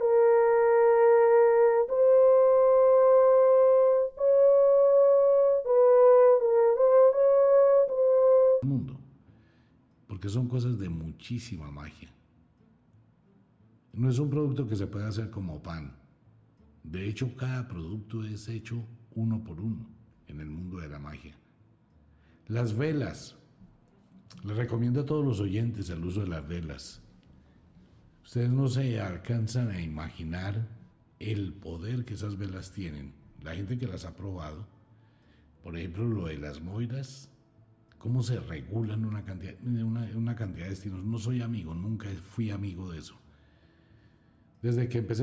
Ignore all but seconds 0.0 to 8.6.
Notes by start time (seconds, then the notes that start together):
0.00 A#4
1.88 C5
4.17 C#5
5.65 B4
6.40 A#4
6.76 C5
7.12 C#5
7.88 C5